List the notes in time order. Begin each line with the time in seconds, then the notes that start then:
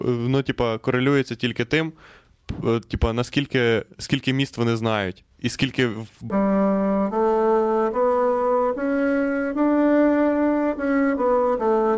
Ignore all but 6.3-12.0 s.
6.30 G3
7.10 A3
7.92 B3
8.75 C#4
9.54 D4
10.77 C#4
11.16 B3
11.58 A3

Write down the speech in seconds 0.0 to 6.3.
воно, типа, корелюється тільки тим, типа, наскільки скільки міст вони знають, і скільки в,